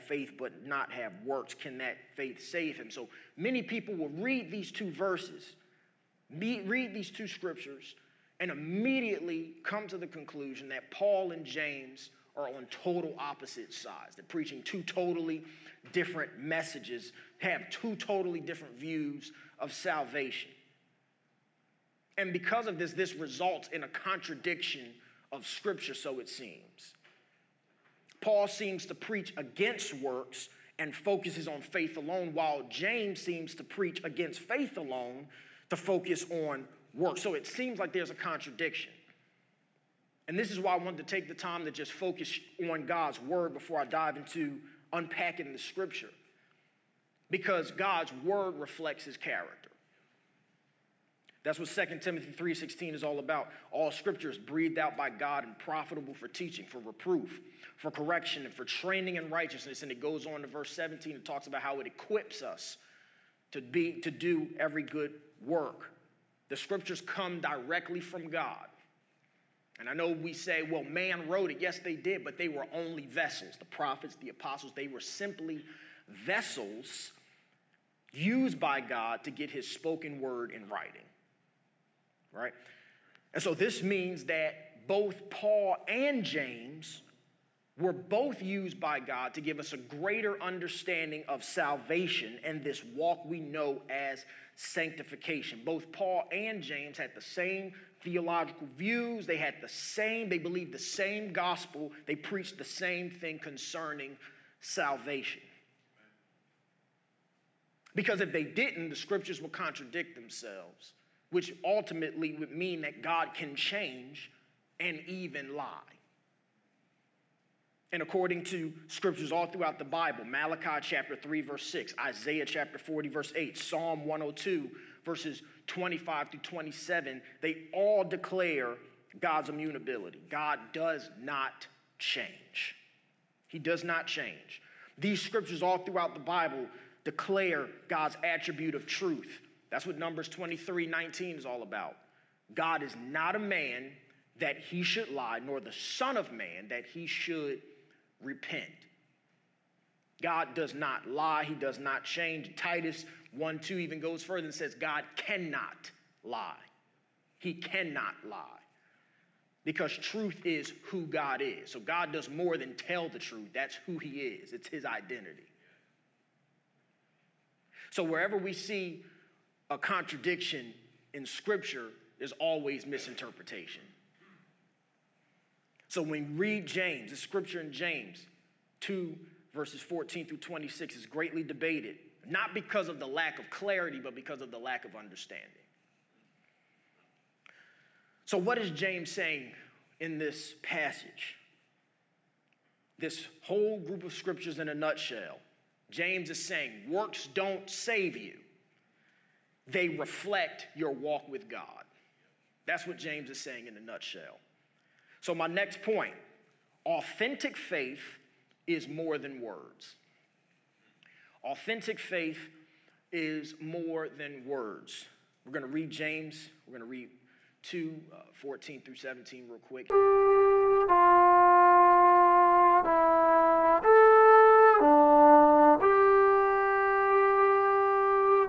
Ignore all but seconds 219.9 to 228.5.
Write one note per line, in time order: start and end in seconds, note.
219.90 220.88 G4
220.88 222.84 F4
222.84 223.82 E4
223.83 224.80 A4
224.80 225.78 D4
225.81 228.49 G4